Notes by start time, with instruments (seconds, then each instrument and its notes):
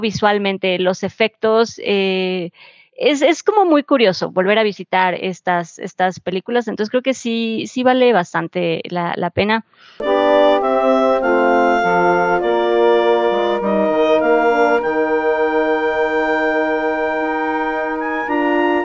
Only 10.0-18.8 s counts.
10.00 bassoon B3, horn D4, saxophone G4, clarinet D5
10.61 bassoon C4, horn C4, clarinet E5
11.20 bassoon A3, saxophone F4, clarinet F5
11.80 bassoon F3, horn F4, saxophone A4
12.40 bassoon A#3, saxophone A#4, clarinet D5
13.30 bassoon G#3
13.61 bassoon G3, horn D#4, clarinet D#5
13.89 bassoon D#3
14.20 bassoon A#3, clarinet F5
14.49 horn D4
14.80 bassoon D#3, horn D#4, clarinet G5
17.20 bassoon D#4
17.99 clarinet G#5
18.27 bassoon D4, horn F4, clarinet A#5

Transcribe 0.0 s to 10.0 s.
Visualmente, los efectos. eh, es, es como muy curioso volver a visitar estas, estas películas. Entonces creo que sí, sí vale bastante la, la pena.